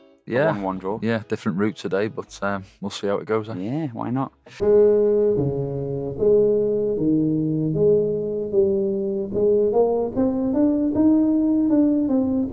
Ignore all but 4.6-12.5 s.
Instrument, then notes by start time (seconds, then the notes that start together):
tuba
4.60 G#3
5.36 C#3
6.18 G#3
6.97 D#3
7.74 G#3
8.51 G3
9.34 G#3
9.72 A#3
10.15 C4
10.53 D4
10.94 D#4
11.69 D4
12.08 C4